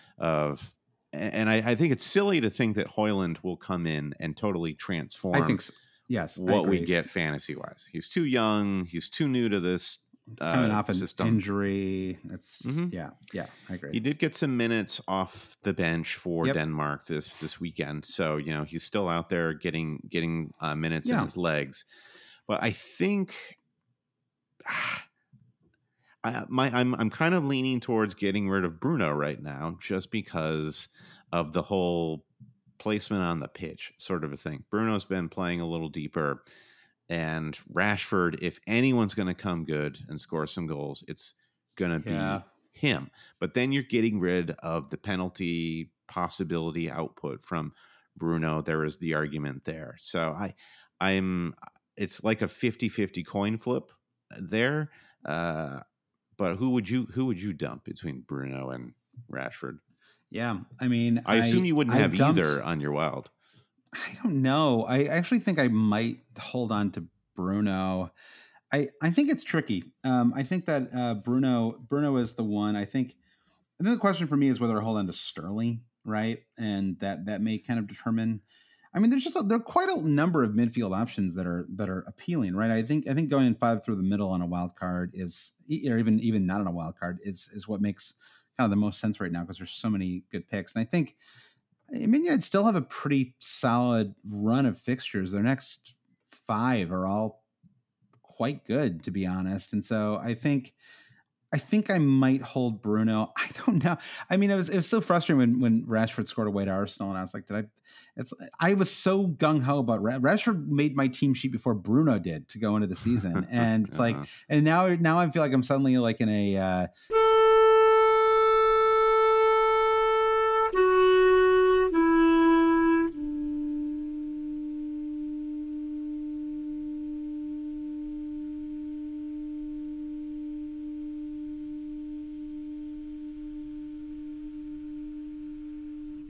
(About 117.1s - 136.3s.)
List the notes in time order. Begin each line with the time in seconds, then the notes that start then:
117.10 A4
120.72 F#4
121.90 E4
123.08 D4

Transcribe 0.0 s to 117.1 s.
of and I, I think it's silly to think that Højlund will come in and totally transform I think so. yes. I what we get fantasy wise. He's too young. He's too new to this coming uh, off an system. injury. It's just- Mhm. yeah, yeah. I agree. He did get some minutes off the bench for Yep. Denmark this this weekend, so you know he's still out there getting getting uh, minutes in his legs. But I think I, my I'm I'm kind of leaning towards getting rid of Bruno right now, just because of the whole placement on the pitch sort of a thing. Bruno's been playing a little deeper, and Rashford, if anyone's going to come good and score some goals, it's going to be him. But then you're getting rid of the penalty possibility output from Bruno. There is the argument there. So I I'm it's like a 50-50 coin flip there. Uh, but who would you who would you dump between Bruno and Rashford? yeah, I mean, I, assume you wouldn't I have dumped- either on your wild. I don't know. I actually think I might hold on to Bruno. I I think it's tricky. Um, I think that uh, Bruno Bruno is the one. I think. I think the question for me is whether I hold on to Sterling, right? And that that may kind of determine. I mean, there's just a, there are quite a number of midfield options that are that are appealing, right? I think I think going five through the middle on a wild card is, or even even not on a wild card is is what makes kind of the most sense right now because there's so many good picks, and I think. I mean, I'd still have a pretty solid run of fixtures. Their next five are all quite good, to be honest. And so I think, I think I might hold Bruno. I don't know. I mean, it was it was so frustrating when when Rashford scored away to Arsenal, and I was like, did I? It's I was so gung ho about Ra- Rashford made my team sheet before Bruno did to go into the season, and it's like, and now now I feel like I'm suddenly like in a uh,